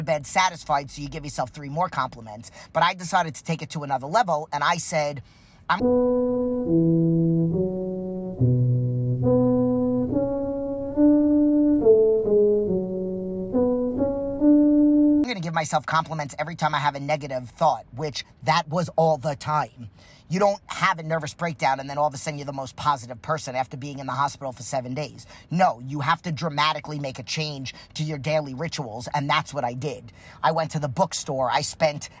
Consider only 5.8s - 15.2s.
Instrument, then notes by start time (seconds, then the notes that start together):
tuba
5.80 B3
6.66 E3
7.52 F#3
8.39 B2
9.22 B3
10.12 C#4
10.94 D4
11.81 A3
12.24 G#3
12.66 F#3
13.53 B3
13.97 C#4
14.39 D4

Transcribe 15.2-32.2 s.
going to give myself compliments every time I have a negative thought, which that was all the time. you don't have a nervous breakdown and then all of a sudden you're the most positive person after being in the hospital for seven days. No, you have to dramatically make a change to your daily rituals. And that's what I did. I went to the bookstore. I spent